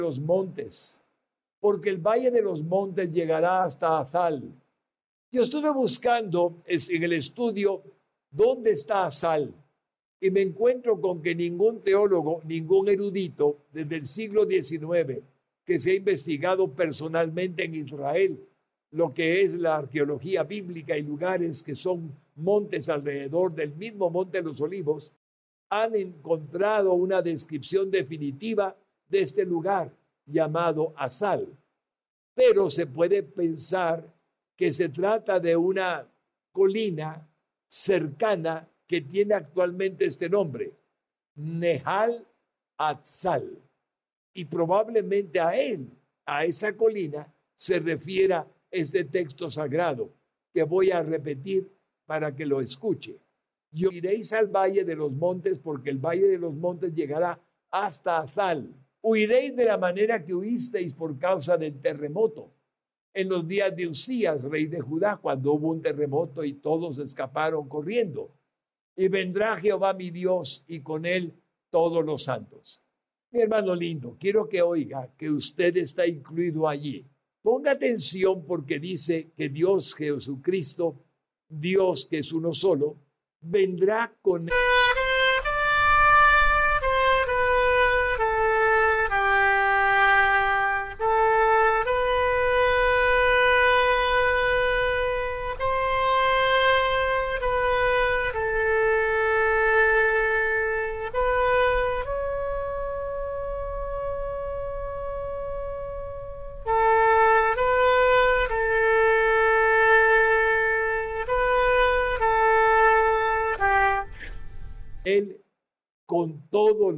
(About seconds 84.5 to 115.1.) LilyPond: \new Staff \with { instrumentName = "oboe" } { \time 4/4 \tempo 4 = 65 b'8 c''8 d''4. c''8 b'4 | a'4 g'2 a'4 | b'1 | c''2 b'4 a'4~ |
a'2 b'4 cis''4~ | cis''1 | a'4 b'4 a'2~ | a'4 b'4 a'4. g'8 | }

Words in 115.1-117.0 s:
él con todos